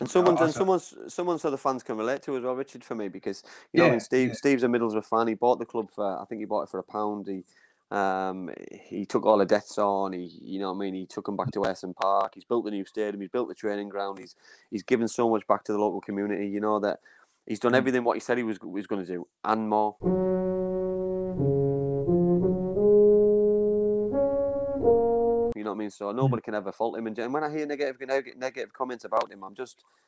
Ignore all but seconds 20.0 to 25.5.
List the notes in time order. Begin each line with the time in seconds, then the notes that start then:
20.03 F#3
21.38 C#3
22.06 F3
22.41 F#3
22.75 G#3
24.11 C#4
24.83 A#3